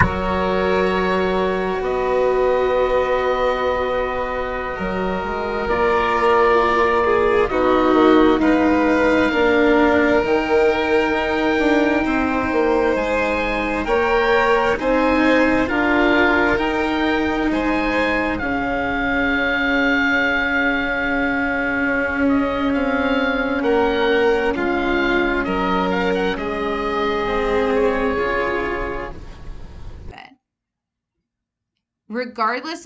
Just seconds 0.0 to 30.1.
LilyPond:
<<
  \new Staff \with { instrumentName = "oboe" } { \time 4/4 \tempo 4 = 66 cis''2 dis''2~ | dis''2~ dis''16 d''4.~ d''16~ | d''16 dis''4 f''2 g''8.~ | g''2~ g''16 gis''4 g''8.~ |
g''16 gis''4 f''4 g''4 gis''8.~ | gis''16 f''2.~ f''8.~ | f''8 dis''8 f''4 fis''4 f''4 | dis''8 f''16 fis''16 dis''4. cis''4. | }
  \new Staff \with { instrumentName = "violin" } { \time 4/4 ais'2 b'2~ | b'4~ b'16 ais'2~ ais'8 gis'16~ | gis'16 fis'4 b'4 ais'4.~ ais'16~ | ais'4~ ais'16 c''2 cis''8.~ |
cis''16 c''4 ais'2 c''8.~ | c''16 gis'2.~ gis'8.~ | gis'2 ais'4 f'4 | ais'4 gis'2. | }
  \new Staff \with { instrumentName = "cello" } { \time 4/4 fis'1~ | fis'2~ fis'16 f'4.~ f'16~ | f'16 dis'2 d'4 dis'8.~ | dis'2.~ dis'16 ais'8.~ |
ais'16 dis'4 f'4 dis'4.~ dis'16~ | dis'16 cis'2.~ cis'8.~ | cis'1~ | cis'2 c'4 f'4 | }
  \new Staff \with { instrumentName = "bassoon" } { \time 4/4 fis2 b2~ | b4~ b16 fis8 gis8 ais4.~ ais16~ | ais16 b8 ais8 gis4 ais4 dis8.~ | dis16 dis'8 d'8 c'8 ais8 gis4 ais8.~ |
ais16 c'4 d'4 dis'4 gis8.~ | gis16 cis2.~ cis8. | cis'4 c'4 ais4 gis4 | fis4 gis2 cis4 | }
>>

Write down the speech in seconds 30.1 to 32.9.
it. Regardless